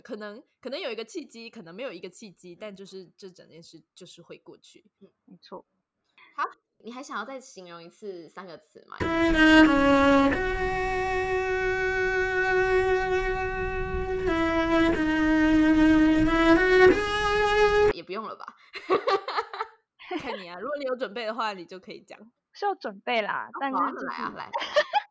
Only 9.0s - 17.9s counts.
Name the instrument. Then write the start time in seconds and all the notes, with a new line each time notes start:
cello
9.02 E4
9.34 D#4
9.66 C#4
10.33 F#4
14.27 E4
14.95 D#4
16.26 E4
16.56 F#4
16.91 G#4